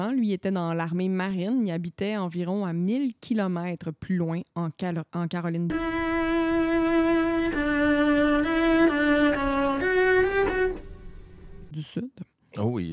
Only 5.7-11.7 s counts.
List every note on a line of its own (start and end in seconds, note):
5.70 7.52 E4
7.54 8.43 D4
8.43 8.88 E4
8.88 9.34 D4
9.34 9.80 C#4
9.80 10.24 F#4
10.24 10.46 G4
10.48 10.71 F#4